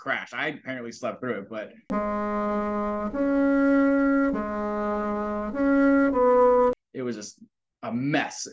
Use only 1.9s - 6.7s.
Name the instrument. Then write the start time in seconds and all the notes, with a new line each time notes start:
bassoon
1.90 G#3
3.12 C#4
4.32 G#3
5.52 C#4
6.12 B3